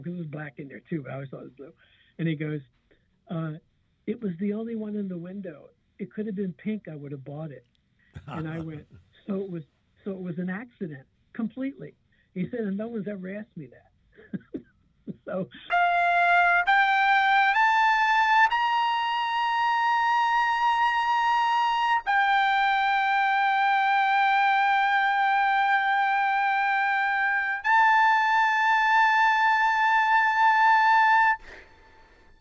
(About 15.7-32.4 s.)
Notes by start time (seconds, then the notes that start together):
15.70 F5
16.66 G5
17.54 A5
18.50 A#5
22.05 G5
27.63 A5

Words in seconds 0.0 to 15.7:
because it was black in there too, but I always thought it was blue. And he goes, uh, it was the only one in the window. It could have been pink. I would have bought it. And I went, so it was, so it was an accident completely. He said, and no one's ever asked me that. so